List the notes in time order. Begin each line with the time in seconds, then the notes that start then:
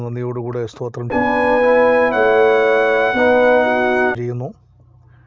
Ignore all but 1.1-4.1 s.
1.10 B3 D4 B4 G#5
1.61 E4
2.10 A3 C#5 F#5
3.13 B3 D#4 B4
3.64 F#4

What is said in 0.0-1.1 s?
നന്ദിയോടുകൂടെ സ്തോത്രം